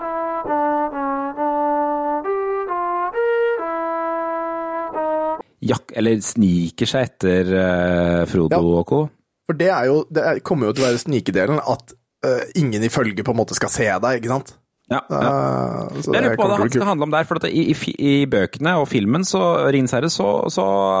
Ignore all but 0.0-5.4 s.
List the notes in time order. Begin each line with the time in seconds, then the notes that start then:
0.00 E4
0.47 D4
0.91 C#4
1.35 D4
2.23 G4
2.68 F4
3.13 A#4
3.58 E4
4.94 D#4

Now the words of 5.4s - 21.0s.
jak eller sniker seg etter Frodo Ja. og co. For det jo Det er, kommer jo til å være snikedelen at eh, ingen i følge på en måte skal se deg, ikke sant? Ja, ja. Uh, så Jeg lurer på hva det handler om der. For i, i, i bøkene og filmen, så Ringens herre, så, så